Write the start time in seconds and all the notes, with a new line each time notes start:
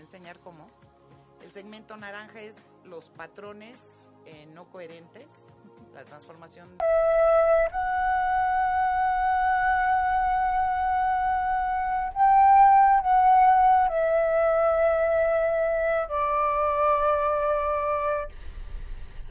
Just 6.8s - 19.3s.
6.80 E5
7.71 F#5
12.13 G5
13.00 F#5
13.88 E5
16.08 D5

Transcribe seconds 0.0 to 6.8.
enseñar cómo. El segmento naranja es los patrones eh, no coherentes, la transformación